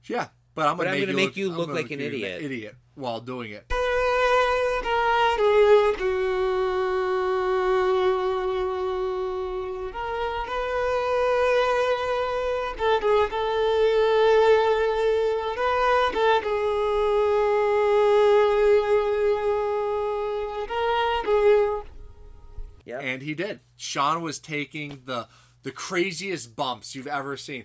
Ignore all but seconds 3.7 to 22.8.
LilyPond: \new Staff \with { instrumentName = "violin" } { \time 4/4 \tempo 4 = 106 b'2 ais'4 gis'4 | fis'1~ | fis'2. ais'4 | b'1 |
a'8 gis'8 a'2.~ | a'4 b'4 a'8 gis'4.~ | gis'1~ | gis'2 ais'4 gis'4 | }